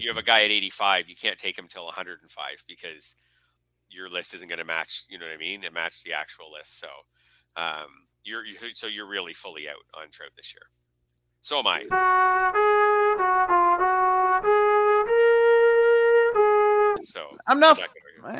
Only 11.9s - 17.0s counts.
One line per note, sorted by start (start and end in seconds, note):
11.90 12.53 F#4
12.53 13.17 G#4
13.17 13.48 F#4
13.48 13.79 F4
13.79 14.42 F#4
14.42 15.06 G#4
15.06 16.32 A#4
16.34 16.96 G#4